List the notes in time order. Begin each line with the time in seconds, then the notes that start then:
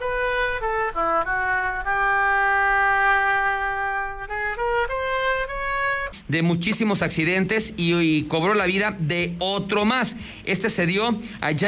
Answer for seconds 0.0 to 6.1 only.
0.00 B4
0.61 A4
0.94 E4
1.24 F#4
1.84 G4
4.28 G#4
4.57 A#4
4.88 C5
5.47 C#5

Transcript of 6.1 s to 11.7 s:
de muchísimos accidentes y, cobró la vida de otro más. Este se dio allá